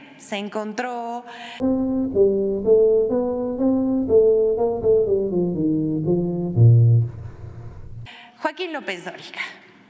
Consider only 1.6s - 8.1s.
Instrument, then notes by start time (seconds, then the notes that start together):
tuba
1.60 C4
2.14 G3
2.64 A3
3.09 B3
3.58 C4
4.08 A3
4.57 A#3
4.82 A3
5.06 G3
5.30 F3
5.54 D#3
6.06 F3
6.55 A#2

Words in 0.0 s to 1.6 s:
se encontró